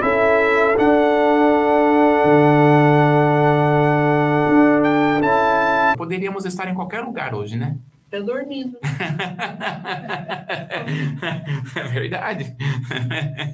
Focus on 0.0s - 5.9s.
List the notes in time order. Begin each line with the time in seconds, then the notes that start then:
0.00 C#4 E4 A4 E5
0.76 D4 F#5
2.23 D3
4.48 D4
4.83 G5
5.21 C#4 E4 A5